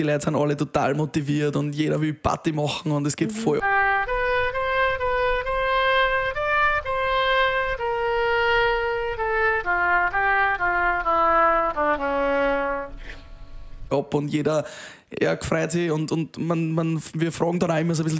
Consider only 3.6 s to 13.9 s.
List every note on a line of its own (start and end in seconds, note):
3.60 4.06 G4
4.06 4.53 B4
4.53 4.98 C5
4.98 5.44 B4
5.44 6.34 C5
6.34 6.81 D5
6.84 7.77 C5
7.78 9.17 A#4
9.17 9.63 A4
9.64 10.10 F4
10.12 10.58 G4
10.58 11.04 F4
11.04 11.73 E4
11.75 11.97 D4
11.97 12.90 C#4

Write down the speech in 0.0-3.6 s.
Die Leute sind alle total motiviert und jeder will Party machen und es geht voll